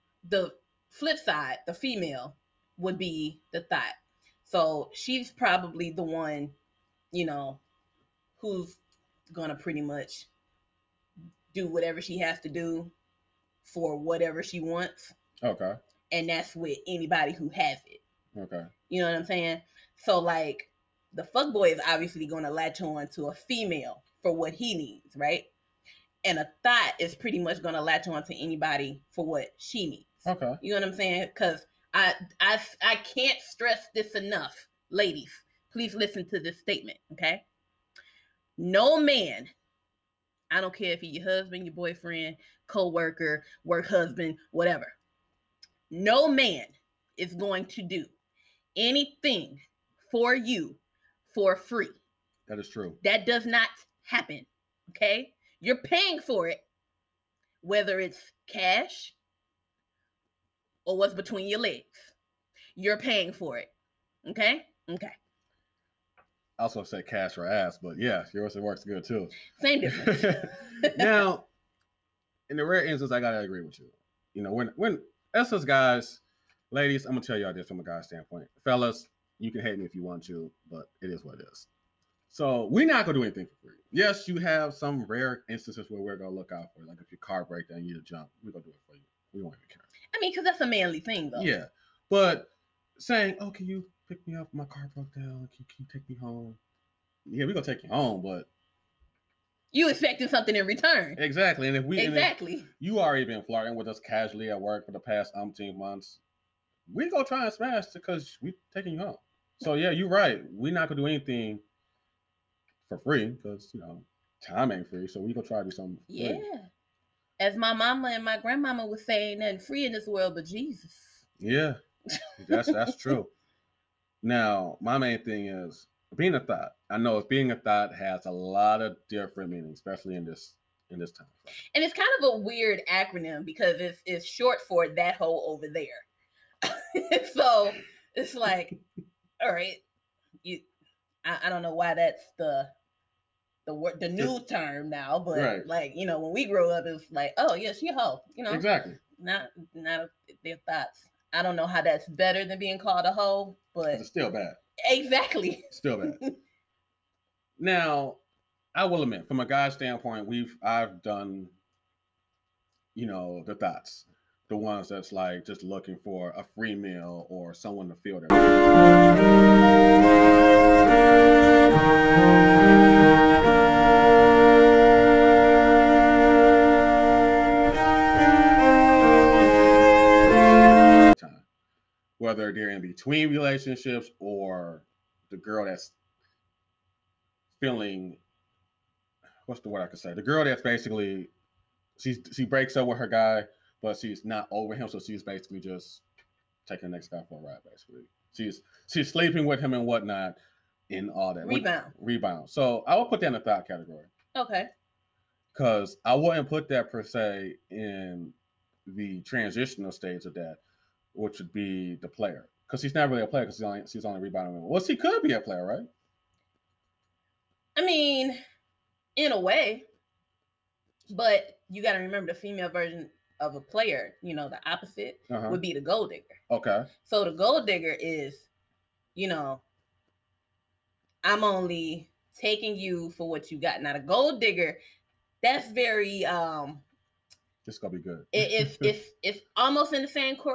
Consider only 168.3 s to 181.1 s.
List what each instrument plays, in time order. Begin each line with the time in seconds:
168.30 double bass G#3, cello D4, violin F4, flute F5
168.74 double bass F3
169.12 double bass G3, cello D#4, violin A#4, flute D#5
169.59 flute F5
170.00 double bass G#3, violin C5
170.87 double bass A#3, cello D4, violin A#4
171.70 double bass D#3, cello D#4, flute G5
172.14 double bass F3
172.58 double bass G3
173.00 double bass D#3
173.42 double bass A#3, cello D4, flute F5
177.72 double bass D#4, cello D#4, flute G5
178.16 double bass D4
178.57 double bass C4, violin C5
179.00 double bass A#3
179.40 double bass G#3, flute G#5
180.29 double bass A3, cello F4, flute F5
180.72 cello D#4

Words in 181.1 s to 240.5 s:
time, whether they're in between relationships or the girl that's feeling, what's the word I could say? The girl that's basically she she breaks up with her guy, but she's not over him, so she's basically just taking the next guy for a ride, basically. She's she's sleeping with him and whatnot, in all that Rebound. rebound. So I would put that in the thought category Okay. because I wouldn't put that per se in the transitional stage of that, which would be the player. Because he's not really a player because he's only he's only rebounding. Well, he could be a player, right? I mean, in a way, but you got to remember the female version of a player. You know, the opposite Uh-huh. would be the gold digger. Okay. So the gold digger is, you know, I'm only taking you for what you got. Now the gold digger, that's very um This gonna be good. it, it's it's it's almost in the same